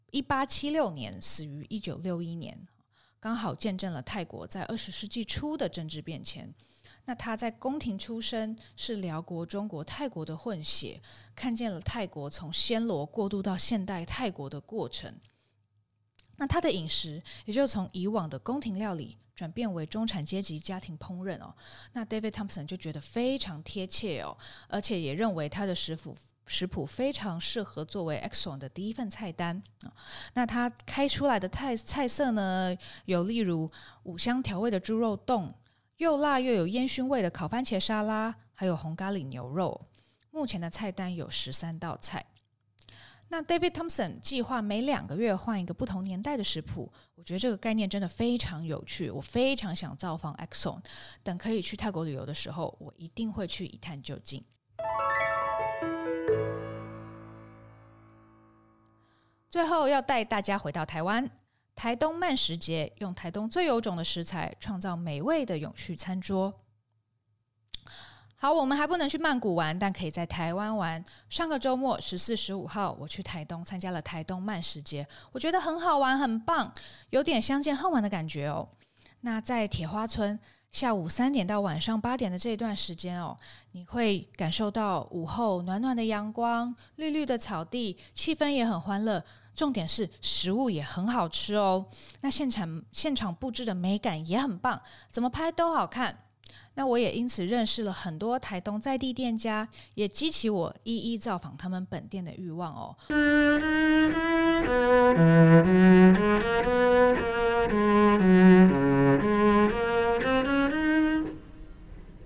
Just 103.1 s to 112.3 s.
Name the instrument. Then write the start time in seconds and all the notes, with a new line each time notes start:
cello
103.10 D4
103.60 D#4
104.12 E4
104.66 B3
105.15 E3
105.64 F#3
106.16 G#3
106.41 A#3
106.63 B3
107.18 A#3
107.69 G#3
108.19 F#3
108.69 C#3
109.20 G#3
109.70 A#3
110.23 C4
110.45 C#4
110.70 D#4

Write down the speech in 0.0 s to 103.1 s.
一八七六年，死于一九六一年。刚好见证了泰国在二十世纪初的政治变迁。那他在宫廷出身，是辽国、中国、泰国的混血，看见了泰国从暹罗过渡到现代泰国的过程。那他的饮食也就从以往的宫廷料理转变为中产阶级家庭烹饪哦。那 David Thompson 就觉得非常贴切哦，而且也认为他的食谱食谱非常适合作为 Exxon 的第一份菜单啊。那它开出来的菜菜色呢，有例如五香调味的猪肉冻，又辣又有烟熏味的烤番茄沙拉，还有红咖喱牛肉。目前的菜单有十三道菜。那 David Thompson 计划每两个月换一个不同年代的食谱，我觉得这个概念真的非常有趣，我非常想造访 Exxon。等可以去泰国旅游的时候，我一定会去一探究竟。最后要带大家回到台湾，台东慢食节用台东最有种的食材，创造美味的永续餐桌。好，我们还不能去曼谷玩，但可以在台湾玩。上个周末十四、十五号，我去台东参加了台东慢食节，我觉得很好玩，很棒，有点相见恨晚的感觉哦。那在铁花村，下午三点到晚上八点的这段时间哦，你会感受到午后暖暖的阳光、绿绿的草地，气氛也很欢乐。重点是食物也很好吃哦。那现场现场布置的美感也很棒，怎么拍都好看。那我也因此认识了很多台东在地店家，也激起我一一造访他们本店的欲望哦。